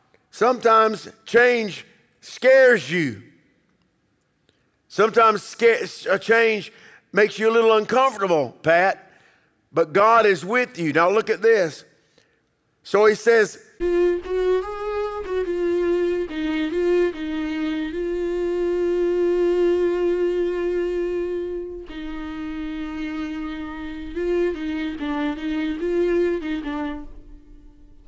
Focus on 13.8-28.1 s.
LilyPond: \new Staff \with { instrumentName = "viola" } { \time 4/4 \tempo 4 = 145 f'4 fis'4 gis'4. fis'8 | f'2 dis'4 f'4 | dis'2 f'2~ | f'1~ |
f'2.~ f'8 dis'8~ | dis'1~ | dis'4 f'4 dis'4 d'4 | dis'4 f'4. dis'8 d'4 | }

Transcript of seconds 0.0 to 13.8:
sometimes change scares you. Sometimes a change makes you a little uncomfortable, Pat, but God is with you. Now look at this. So he says,